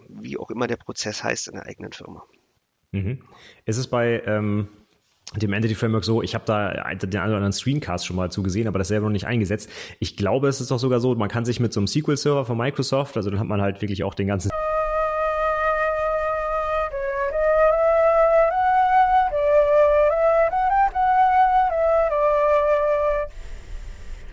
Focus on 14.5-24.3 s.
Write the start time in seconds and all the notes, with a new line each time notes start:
14.50 D#5
16.90 C#5
17.31 D#5
17.71 E5
18.50 F#5
19.30 D5
20.09 E5
20.50 F#5
20.69 G5
20.92 F#5
21.70 E5
22.09 D5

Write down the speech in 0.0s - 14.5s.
wie auch immer der Prozess heißt in der eigenen Firma. Mhm. Ist es bei ähm, dem Entity Framework so, ich habe da den einen oder anderen Screencast schon mal zugesehen, aber das selber noch nicht eingesetzt. Ich glaube, es ist doch sogar so, man kann sich mit so einem SQL-Server von Microsoft, also dann hat man halt wirklich auch den ganzen